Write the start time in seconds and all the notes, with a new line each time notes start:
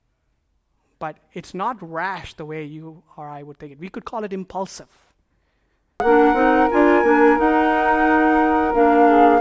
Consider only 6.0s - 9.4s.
6.00 A#3 D4 A#4 F#5
6.33 C4 D#4
6.70 D4 F4 G#5
7.03 A#3 D4
7.37 D#4 F#5
8.73 A#3 D4 F5
9.06 G#4